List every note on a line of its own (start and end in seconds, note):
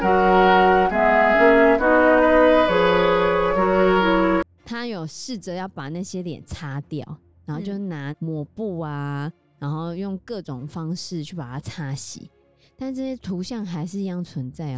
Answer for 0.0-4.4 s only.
0.00 0.89 F#3
0.00 0.90 F#4
0.00 0.88 A#4
0.00 0.90 F#5
0.89 1.33 G#3
0.89 1.34 B3
0.89 1.78 G#4
0.89 1.79 E5
1.34 1.78 A#3
1.34 1.78 C#4
1.78 2.66 B3
1.78 2.67 D#4
1.78 2.21 F#4
1.78 2.67 D#5
2.21 3.53 B4
2.67 3.55 F3
2.67 3.56 G#4
2.67 4.42 C#5
3.55 4.42 F#3
3.55 3.99 F#4
3.55 4.42 A#4
3.99 4.42 E4